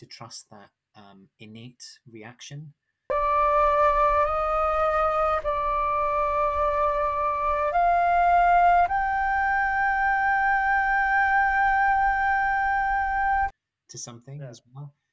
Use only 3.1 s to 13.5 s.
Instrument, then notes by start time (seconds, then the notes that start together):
flute
3.10 D5
4.24 D#5
5.43 D5
7.72 F5
8.87 G5